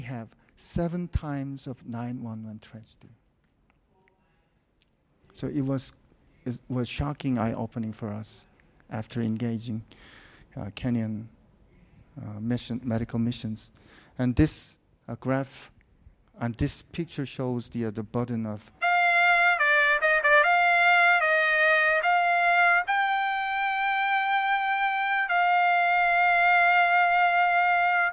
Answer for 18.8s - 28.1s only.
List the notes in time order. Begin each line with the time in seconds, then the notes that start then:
18.81 F5
19.59 D5
20.01 D#5
20.23 D5
20.43 F5
21.20 D#5
22.02 F5
22.87 G5
25.28 F5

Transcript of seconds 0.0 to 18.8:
have seven times of 911 tragedy. So it was, it was shocking, eye-opening for us after engaging uh, Kenyan mission, medical missions. And this uh, graph and this picture shows the, uh, the burden of